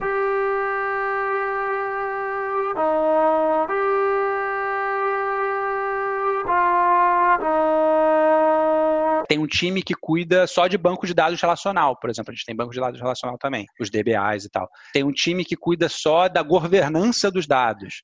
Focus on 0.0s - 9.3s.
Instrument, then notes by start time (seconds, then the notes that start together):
trombone
0.00 G4
2.76 D#4
3.68 G4
6.47 F4
7.40 D#4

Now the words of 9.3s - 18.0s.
Tem um time que cuida só de banco de dados relacional, por exemplo, a gente tem banco de dados relacional também, os DBAs e tal. Tem um time que cuida só da governança dos dados.